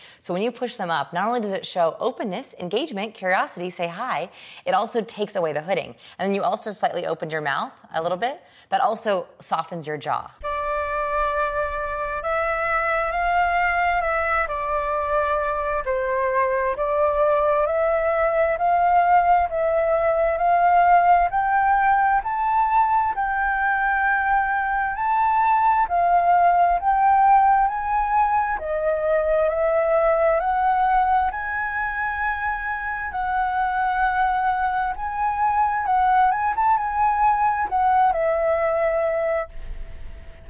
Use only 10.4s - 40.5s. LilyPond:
\new Staff \with { instrumentName = "flute" } { \time 4/4 \tempo 4 = 66 d''2 e''4 f''4 | e''8 d''4. c''4 d''4 | e''4 f''4 e''4 f''4 | g''4 a''4 g''2 |
a''4 f''4 g''4 gis''4 | dis''4 e''4 fis''4 gis''4~ | gis''4 fis''2 gis''4 | fis''8 gis''16 a''16 gis''4 fis''8 e''4. | }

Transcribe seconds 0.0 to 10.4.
So when you push them up, not only does it show openness, engagement, curiosity, say hi, it also takes away the hooding. And then you also slightly opened your mouth a little bit. That also softens your jaw.